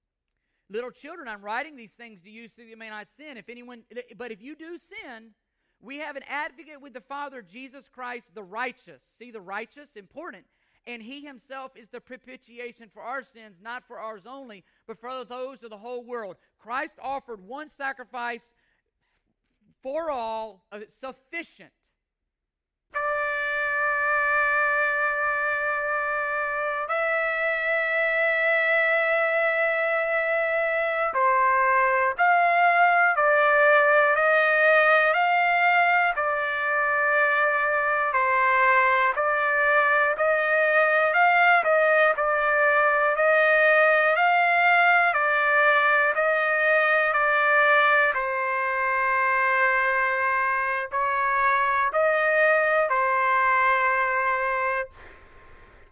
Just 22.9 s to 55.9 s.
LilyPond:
\new Staff \with { instrumentName = "trumpet" } { \time 4/4 \tempo 4 = 60 d''1 | e''1~ | e''16 c''4 f''4 d''4 dis''8.~ | dis''16 f''4 d''2 c''8.~ |
c''16 d''4 dis''4 f''8 dis''8 d''8.~ | d''16 dis''4 f''4 d''4 dis''8.~ | dis''16 d''4 c''2~ c''8. | cis''4 dis''4 c''2 | }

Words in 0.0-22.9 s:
Little children, I'm writing these things to you so you may not sin. If anyone, but if you do sin, we have an advocate with the Father, Jesus Christ, the righteous. See the righteous? Important and he himself is the propitiation for our sins, not for ours only, but for those of the whole world. Christ offered one sacrifice for all, uh, sufficient